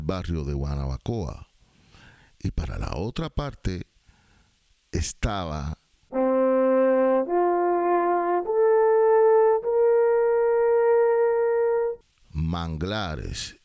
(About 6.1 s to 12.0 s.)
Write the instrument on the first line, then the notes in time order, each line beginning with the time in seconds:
horn
6.12 C4
7.26 F4
8.45 A4
9.63 A#4